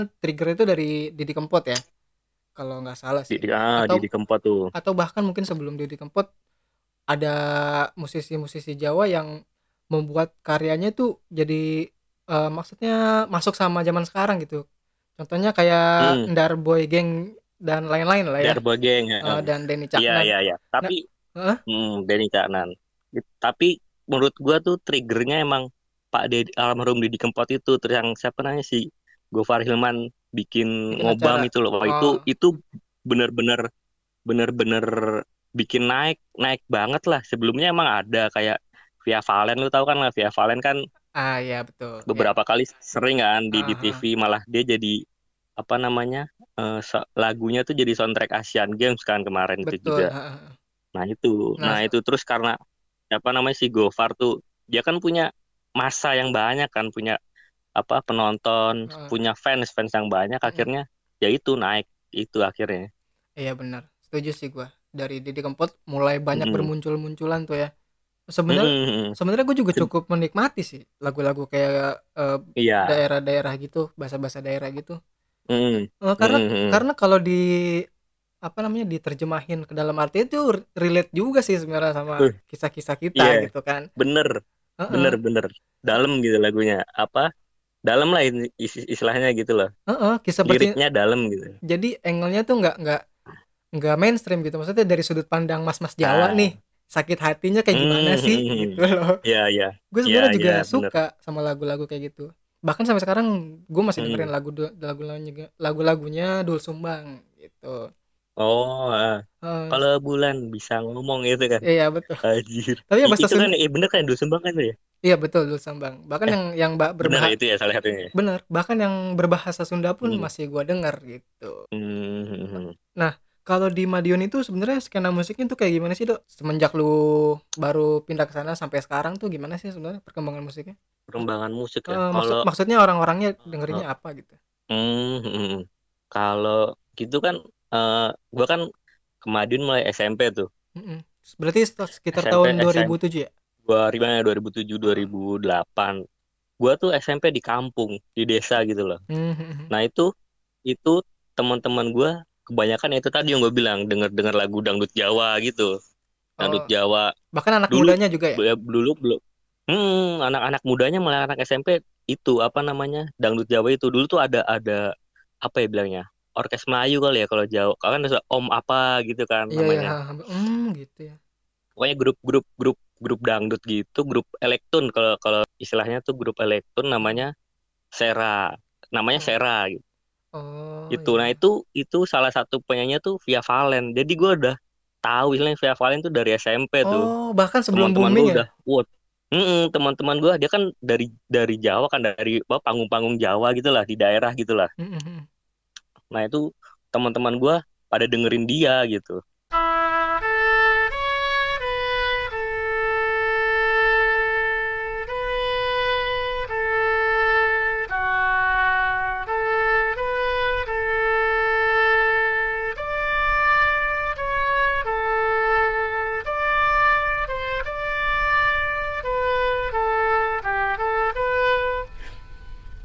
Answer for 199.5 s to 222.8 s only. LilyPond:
\new Staff \with { instrumentName = "oboe" } { \time 4/4 \tempo 4 = 86 e'4 a'4 cis''4 b'4 | a'1 | b'2 a'2 | fis'2 a'4 b'4 |
a'2. d''4~ | d''4 cis''4 a'2 | d''4. c''8 d''2 | b'4 a'4 g'8 a'8 b'4 | }